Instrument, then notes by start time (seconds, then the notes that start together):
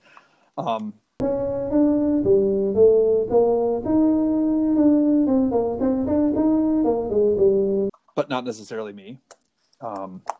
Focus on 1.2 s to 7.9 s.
tuba
1.20 C#4
1.70 D4
2.24 G3
2.74 A3
3.29 A#3
3.85 D#4
4.76 D4
5.26 C4
5.51 A#3
5.80 C4
6.06 D4
6.35 D#4
6.84 A#3
7.10 G#3
7.37 G3